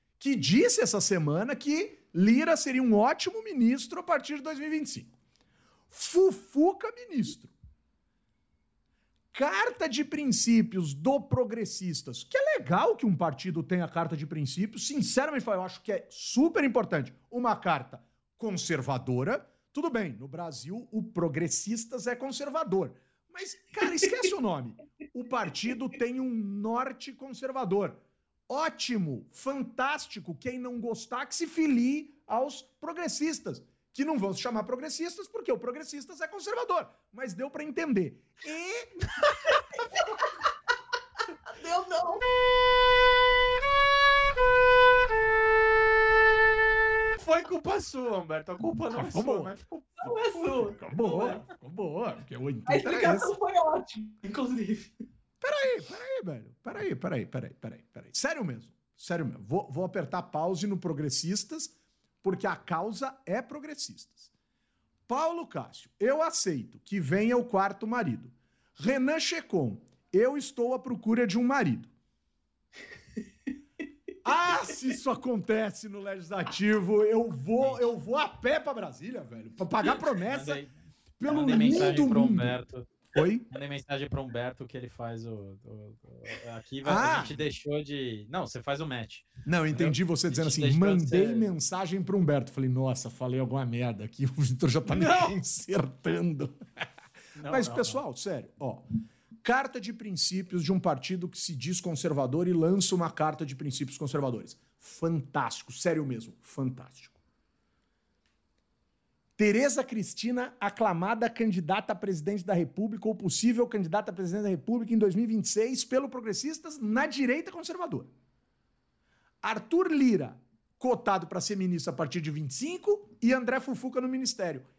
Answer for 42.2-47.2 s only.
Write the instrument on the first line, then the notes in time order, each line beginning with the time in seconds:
oboe
42.21 B4
43.61 C#5
44.36 B4
45.09 A4